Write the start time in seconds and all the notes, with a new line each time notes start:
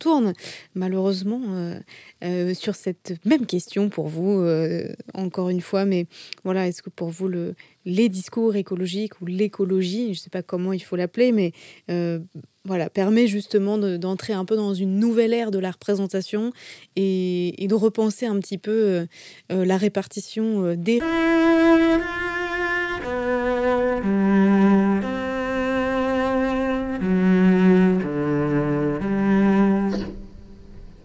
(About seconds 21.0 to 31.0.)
21.00 E4
21.99 F4
23.03 B3
24.01 G3
25.02 C4
27.00 F#3
28.02 D3
29.00 G3